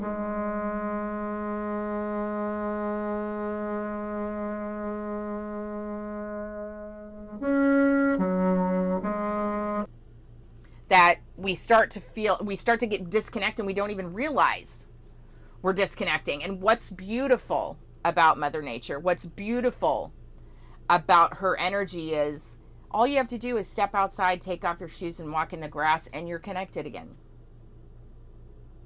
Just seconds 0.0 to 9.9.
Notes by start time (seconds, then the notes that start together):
0.00 G#3
7.39 C#4
8.18 F#3
9.02 G#3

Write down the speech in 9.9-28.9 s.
that we start to feel we start to get disconnected and we don't even realize we're disconnecting. And what's beautiful about mother nature what's beautiful about her energy is all you have to do is step outside, take off your shoes, and walk in the grass, and you're connected again.